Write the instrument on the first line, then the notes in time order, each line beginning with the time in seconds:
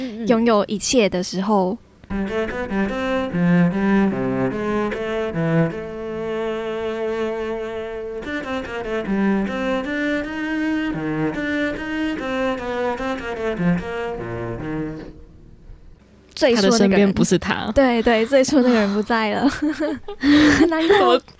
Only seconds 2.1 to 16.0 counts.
cello
2.10 G3
2.28 A3
2.50 B3
2.69 G3
2.89 C4
3.32 F3
3.71 G3
4.11 C3
4.51 G#3
4.94 A3
5.33 E3
5.70 A3
8.25 D4
8.44 C4
8.65 A#3
8.84 A3
9.06 G3
9.48 C4
9.85 D4
10.24 D#4
10.94 D#3
11.34 D4
11.76 D#4
12.19 C4
12.58 B3
12.98 C4
13.19 A#3
13.37 A3
13.58 F3
13.79 A#3
14.18 A#2
14.58 D#3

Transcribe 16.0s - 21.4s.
最初的身边不是他，对对，最初那个人不在了，很难过。